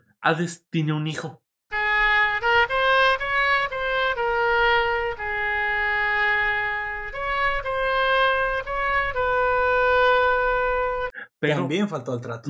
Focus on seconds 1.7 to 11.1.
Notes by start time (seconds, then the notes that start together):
1.71 G#4
2.41 A#4
2.69 C5
3.19 C#5
3.70 C5
4.15 A#4
5.18 G#4
7.13 C#5
7.64 C5
8.65 C#5
9.14 B4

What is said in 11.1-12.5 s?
Pero también faltó al trato.